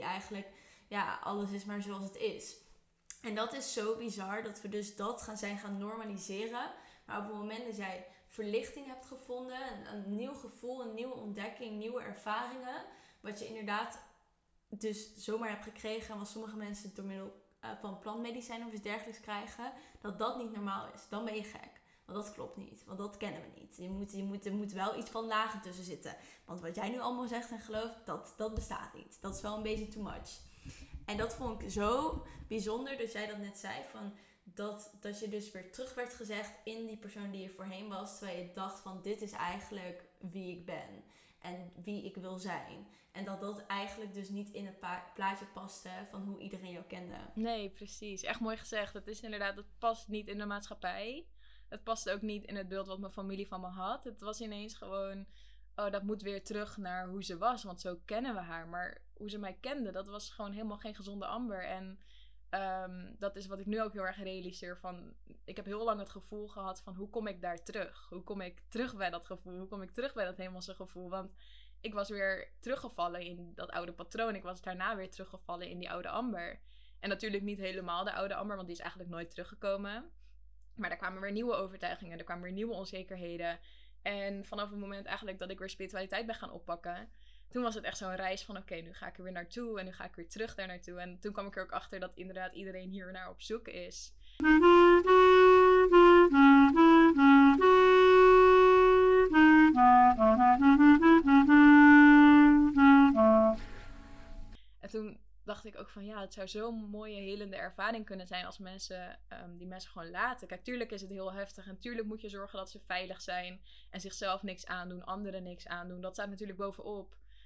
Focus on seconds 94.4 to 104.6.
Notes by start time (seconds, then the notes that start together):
94.40 D#4
94.59 F4
95.04 F#4
95.89 F4
96.29 C#4
96.72 E4
97.13 C#4
97.57 F#4
99.30 D#4
99.72 B3
100.16 A3
100.35 B3
100.57 C#4
100.76 D4
100.99 E4
101.23 C#4
101.45 D4
102.72 C#4
103.12 A3